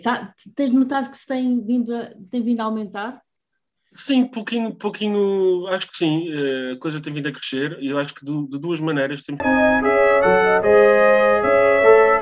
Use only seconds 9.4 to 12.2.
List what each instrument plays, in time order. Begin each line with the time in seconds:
9.40 tuba C4, trombone D#4, horn D#5, trumpet G#5
9.81 tuba C#4, trombone G#4, horn C#5, trumpet E5
10.22 tuba F#3, trombone A4, trumpet F#5
10.43 horn D#5
10.62 tuba G#3, trombone G#4, horn C5, trumpet D#5
11.40 tuba C#4, horn C#5, trumpet E5
11.82 tuba A3, trombone A4